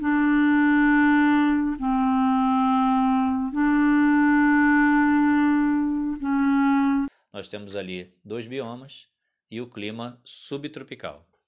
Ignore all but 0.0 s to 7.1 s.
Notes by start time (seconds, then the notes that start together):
0.00 D4
1.78 C4
3.52 D4
6.20 C#4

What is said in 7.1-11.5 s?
nós temos ali dois biomas e o clima subtropical.